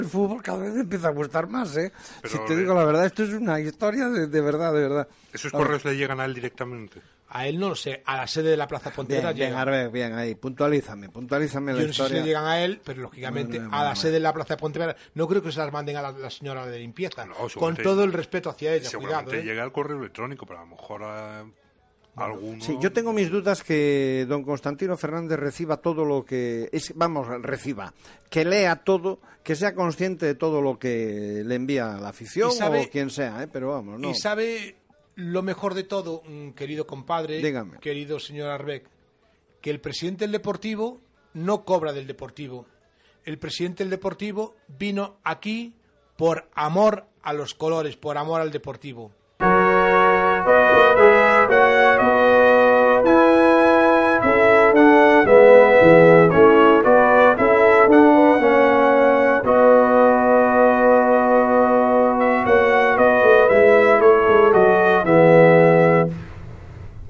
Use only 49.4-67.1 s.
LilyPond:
<<
  \new Staff \with { instrumentName = "trumpet" } { \time 4/4 \tempo 4 = 115 cis''2 dis''4 e''4 | fis''4 dis''2 gis''4~ | gis''4~ gis''16 e''4 fis''4 e''8.~ | e''4~ e''16 cis''4 d''4 e''8.~ |
e''16 fis''2. dis''8.~ | dis''1~ | dis''8 e''8 fis''4 dis''4 e''4 | cis''4 dis''4 e''2 | }
  \new Staff \with { instrumentName = "horn" } { \time 4/4 ais'2 b'2 | cis''4 b'2.~ | b'4~ b'16 a'2 b'8.~ | b'16 gis'4 e'4 b'4 a'8.~ |
a'8. b'8 cis''2 b'8.~ | b'1~ | b'4 cis''4 b'2 | a'2 gis'2 | }
  \new Staff \with { instrumentName = "trombone" } { \time 4/4 fis'2. gis'4 | fis'2. e'4~ | e'2~ e'16 d'4 b8.~ | b4~ b16 cis'4 fis'4 e'8.~ |
e'16 d'4 cis'2 fis'8.~ | fis'1~ | fis'2. e'4~ | e'4 fis'4 b2 | }
  \new Staff \with { instrumentName = "tuba" } { \time 4/4 fis2 b8 ais8 gis4 | ais4 b2 e'4~ | e'4~ e'16 cis'4 d'4 gis8.~ | gis16 e4 a4 b4 cis'8.~ |
cis'16 d'4 ais2 b8.~ | b1~ | b4 ais4 b8 a8 gis4 | a8 gis8 fis4 e2 | }
>>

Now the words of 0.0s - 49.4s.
fútbol cada vez me empieza a gustar más, ¿eh? Pero, si te eh, digo la verdad, esto es una historia de, de verdad, de verdad. ¿Esos correos le llegan a él directamente? A él no lo sé, a la sede de la plaza Pontevedra Bien, bien, llegan. Arbe, bien, ahí, puntualízame, puntualízame la Yo no sé si historia. le llegan a él, pero lógicamente Bueno, a la sede de la plaza de Pontevedra no creo que se las manden a la, la señora de limpieza. No, con todo el respeto hacia ella, Seguramente cuidado. ¿eh? llega el correo electrónico, pero a lo mejor eh, alguno... Sí, yo tengo mis dudas que don Constantino Fernández reciba todo lo que es, vamos, reciba, que lea todo, que sea consciente de todo lo que le envía la afición sabe- o quien sea, ¿eh? pero vamos, no. Y sabe lo mejor de todo, mm, querido compadre, Dígame. querido señor Arbeck, que el presidente del Deportivo no cobra del Deportivo. El presidente del Deportivo vino aquí por amor a los colores, por amor al Deportivo.